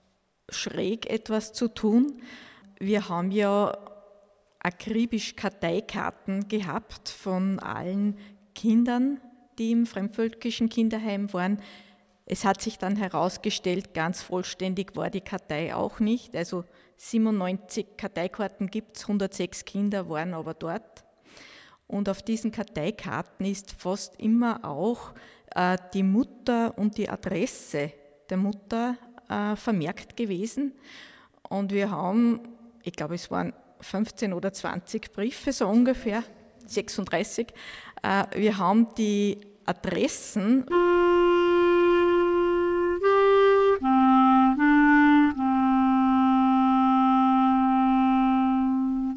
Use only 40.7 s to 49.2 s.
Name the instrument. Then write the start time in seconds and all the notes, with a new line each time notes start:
clarinet
40.70 F4
43.00 G4
43.80 C4
44.55 D4
45.35 C4